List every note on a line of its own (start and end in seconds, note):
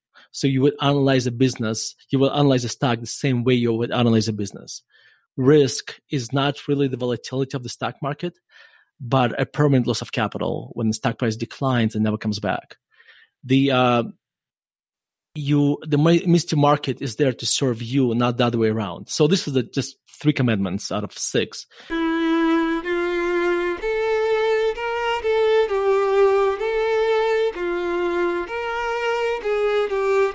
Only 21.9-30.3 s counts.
21.90 22.84 E4
22.84 23.77 F4
23.81 24.75 A4
24.75 25.22 A#4
25.22 25.68 A4
25.68 26.58 G4
26.58 27.52 A4
27.55 28.47 F4
28.47 29.40 A#4
29.42 29.89 G#4
29.89 30.35 G4